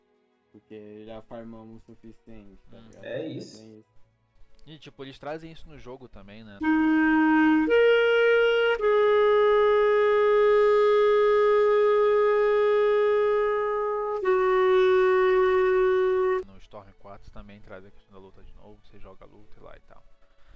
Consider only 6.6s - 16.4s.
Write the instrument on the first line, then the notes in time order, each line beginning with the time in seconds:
clarinet
6.60 D#4
7.67 A#4
8.79 G#4
14.22 F#4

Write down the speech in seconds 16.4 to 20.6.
No Storm 4 também trazem a questão da luta de novo, você joga a luta e lá e tal.